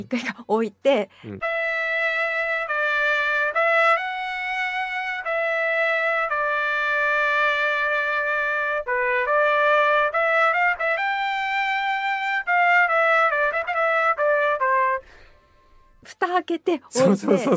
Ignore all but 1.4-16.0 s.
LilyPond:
\new Staff \with { instrumentName = "trumpet" } { \time 4/4 \tempo 4 = 141 e''2. d''4~ | d''4 e''4 fis''2~ | fis''4 e''2~ e''8 d''8~ | d''1~ |
d''4. b'4 d''4.~ | d''8 e''4 f''8 e''8 g''4.~ | g''2 f''4 e''4 | d''8 e''16 f''16 e''4 d''4 c''4 | }